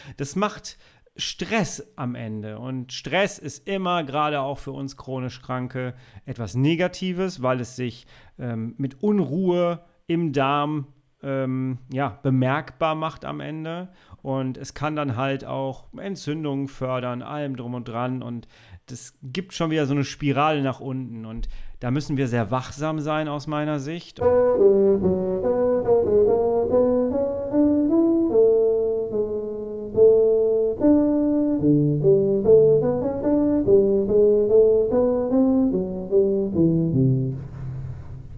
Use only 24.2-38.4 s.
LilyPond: \new Staff \with { instrumentName = "tuba" } { \time 4/4 \tempo 4 = 146 b4 g4 fis4 b4 | ais8 gis8 ais4 b4 cis'4 | d'4 e'4 a2 | gis2 a2 |
d'2 d4 g4 | a4 b8 cis'8 d'4 g4 | gis4 a4 b4 c'4 | fis4 g4 e4 c4 | }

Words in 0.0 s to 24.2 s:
Das macht Stress am Ende. Und Stress ist immer, gerade auch für uns chronisch Kranke, etwas Negatives, weil es sich ähm, mit Unruhe im Darm ähm, ja, bemerkbar macht am Ende. Und es kann dann halt auch Entzündungen fördern, allem drum und dran. Und das gibt schon wieder so eine Spirale nach unten. Und da müssen wir sehr wachsam sein aus meiner Sicht.